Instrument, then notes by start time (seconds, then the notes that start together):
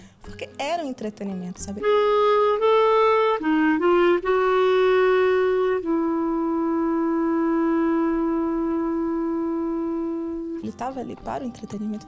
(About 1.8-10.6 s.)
clarinet
1.80 G#4
2.59 A4
3.39 D#4
3.79 F4
4.22 F#4
5.80 E4